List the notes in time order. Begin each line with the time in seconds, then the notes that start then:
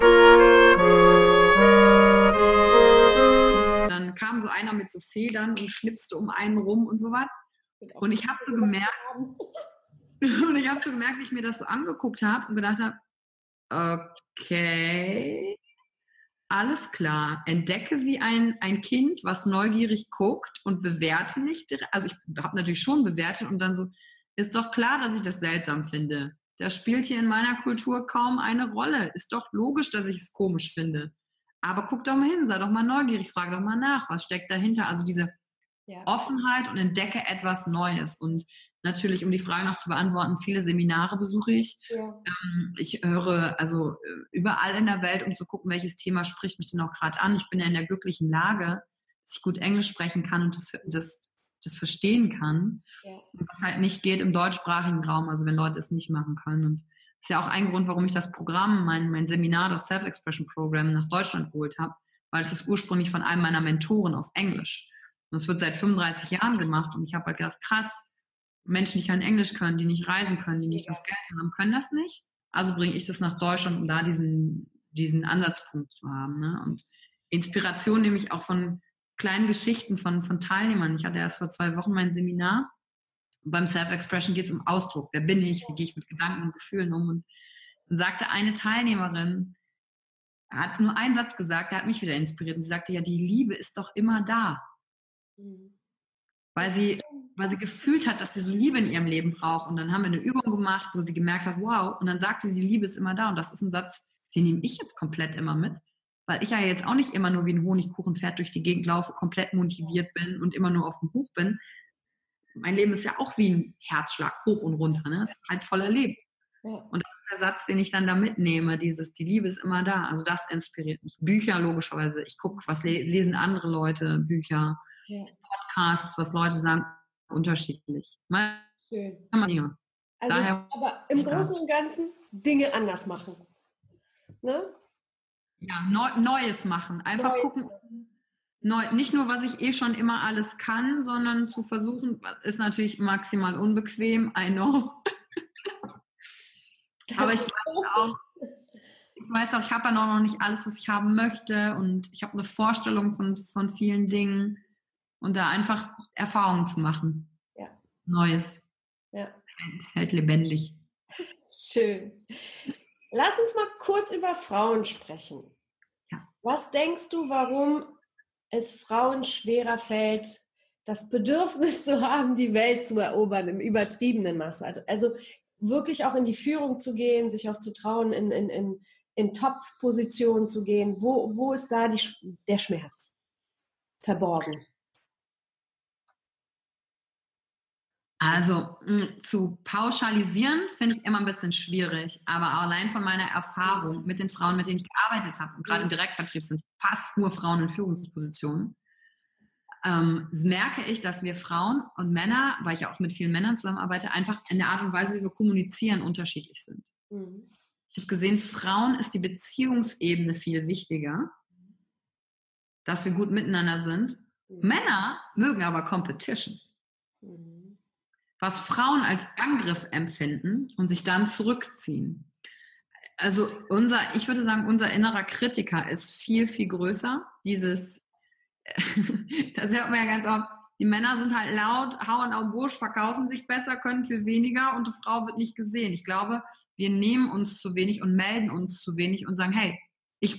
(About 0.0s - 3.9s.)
0.00 A#3 F4 A#4 C#5
0.38 C5
0.75 F3 G#4 C#5
1.54 G3 A#4 D#5
2.32 G#3 G#4 C5
2.71 A#3
3.14 C4
3.53 G#3